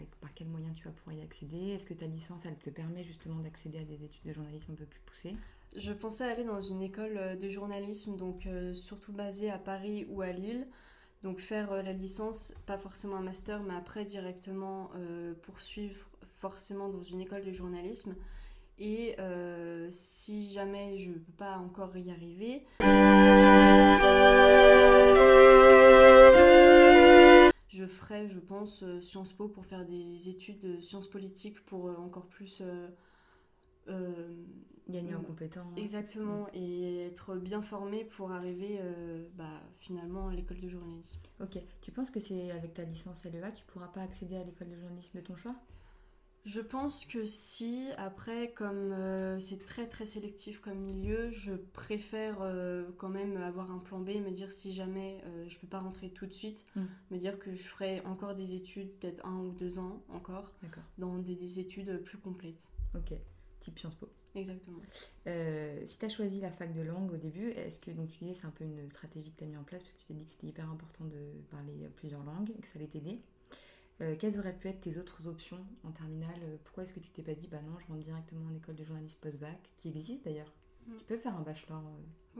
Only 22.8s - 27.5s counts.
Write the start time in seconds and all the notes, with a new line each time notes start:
22.80 G3 D4 B4 G5
23.98 B3 G4 D5
25.14 C4 C5 E5
26.32 D4 F4 F5
26.93 B4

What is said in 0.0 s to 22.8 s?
par quels moyens tu vas pouvoir y accéder? Est-ce que ta licence elle te permet justement d'accéder à des études de journalisme un peu plus poussées? Je pensais aller dans une école de journalisme donc surtout basée à Paris ou à Lille. Donc faire euh, la licence, pas forcément un master, mais après directement euh, poursuivre forcément dans une école de journalisme. Et euh, si jamais je ne peux pas encore y arriver,